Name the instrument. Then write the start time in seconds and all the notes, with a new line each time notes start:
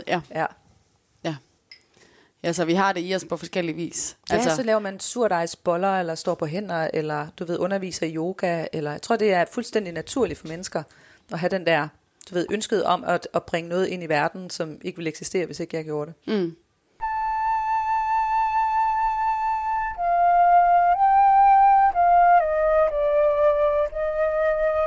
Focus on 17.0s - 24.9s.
flute
17.00 A5
19.96 F5
20.94 G5
21.94 F5
22.40 D#5
22.90 D5
23.91 D#5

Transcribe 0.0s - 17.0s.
ja. Ja. Ja, så vi har det i os på forskellige vis. Ja, altså, så laver man surdejsboller, eller står på hænder, eller du ved, underviser i yoga, eller jeg tror, det er fuldstændig naturligt for mennesker at have den der, du ved, ønsket om at, at bringe noget ind i verden, som ikke ville eksistere, hvis ikke jeg gjorde det. Mm.